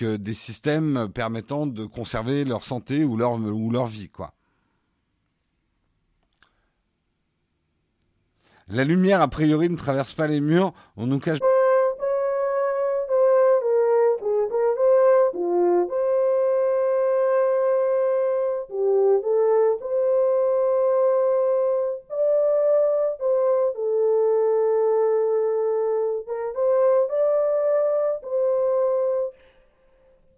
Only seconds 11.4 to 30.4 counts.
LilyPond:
\new Staff \with { instrumentName = "horn" } { \time 4/4 \tempo 4 = 107 c''4 cis''2 c''4 | ais'4 gis'8 ais'8 c''4 f'4 | c''1~ | c''4 g'4 a'4 c''4~ |
c''2. d''4~ | d''4 c''4 a'2~ | a'2~ a'8 ais'8 c''4 | d''2 c''2 | }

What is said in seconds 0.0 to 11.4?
des systèmes permettant de conserver leur santé ou leur ou leur vie, quoi. La lumière, a priori, ne traverse pas les murs, on nous cache